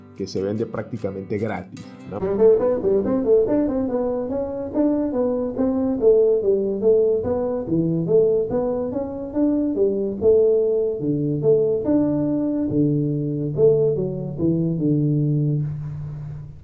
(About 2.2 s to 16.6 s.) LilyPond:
\new Staff \with { instrumentName = "tuba" } { \time 4/4 \tempo 4 = 143 g8 a8 b8 g8 c'8 a8 d'8 c'8 | b4 cis'4 d'4 b4 | c'4 a4 g4 a4 | b4 e4 a4 b4 |
cis'4 d'4 g4 a4~ | a4 d4 a4 d'4~ | d'4 d2 a4 | fis4 e4 d2 | }